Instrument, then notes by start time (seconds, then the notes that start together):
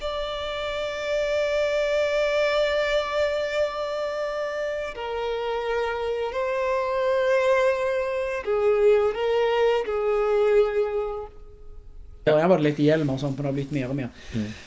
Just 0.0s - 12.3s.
violin
0.00 D5
4.94 A#4
6.32 C5
8.44 G#4
9.14 A#4
9.85 G#4